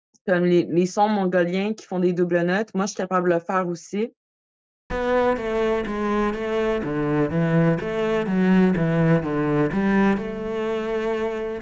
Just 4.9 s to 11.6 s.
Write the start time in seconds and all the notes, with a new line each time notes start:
4.90 B3
5.36 A3
5.86 G#3
6.34 A3
6.83 D3
7.30 E3
7.80 A3
8.26 F#3
8.76 E3
9.22 D3
9.72 G3
10.17 A3